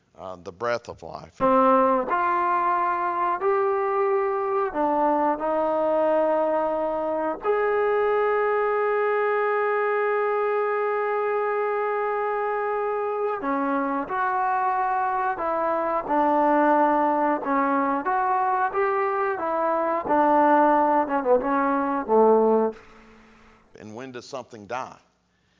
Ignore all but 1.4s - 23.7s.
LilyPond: \new Staff \with { instrumentName = "trombone" } { \time 4/4 \tempo 4 = 90 c'4 f'2 g'4~ | g'4 d'4 dis'2~ | dis'4 gis'2.~ | gis'1~ |
gis'2 cis'4 fis'4~ | fis'4 e'4 d'2 | cis'4 fis'4 g'4 e'4 | d'4. cis'16 b16 cis'4 a4 | }